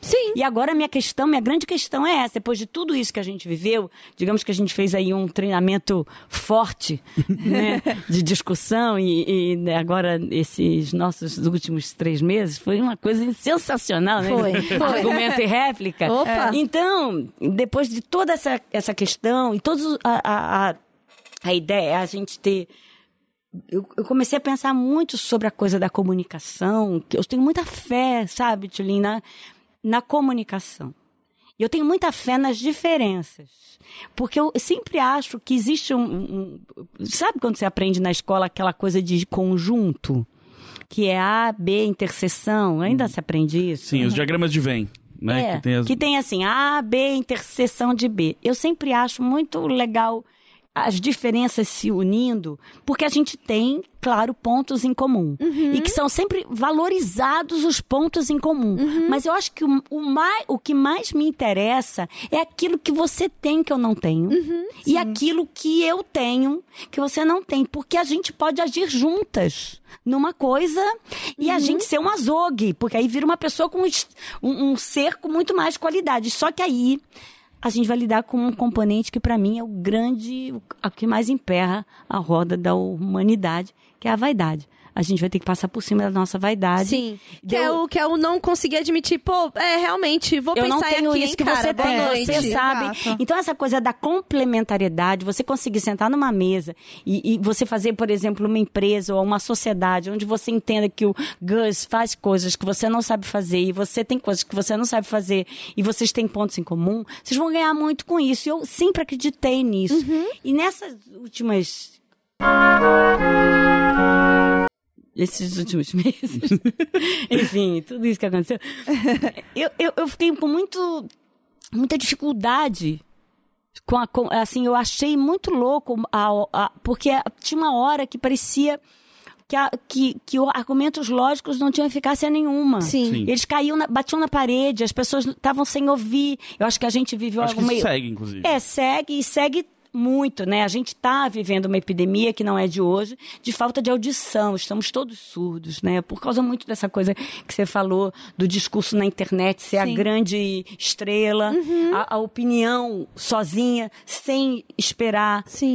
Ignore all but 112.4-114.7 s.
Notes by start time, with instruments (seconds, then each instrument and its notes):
112.40 bassoon C#3, clarinet G#3, oboe F4, flute C#5
112.79 bassoon D#3, oboe F#4
113.16 bassoon F3, clarinet C#4, flute G#4, oboe G#4
113.93 bassoon F#3, oboe F#4, flute A#4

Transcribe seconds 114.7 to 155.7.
esses últimos meses. Enfim, tudo isso que aconteceu. Eu, eu, eu fiquei com muito, muita dificuldade. Com a, com- assim, eu achei muito louco, a, a- porque tinha uma hora que parecia que, a- que, que os argumentos lógicos não tinham eficácia nenhuma. Sim. Sim. Eles caíam, na- batiam na parede, as pessoas estavam sem ouvir. Eu acho que a gente viveu Acho alguma. isso segue, inclusive. É, segue e segue muito, né? A gente está vivendo uma epidemia que não é de hoje, de falta de audição. Estamos todos surdos, né? Por causa muito dessa coisa que você falou do discurso na internet ser Sim. a grande estrela, a, a opinião sozinha, sem esperar Sim.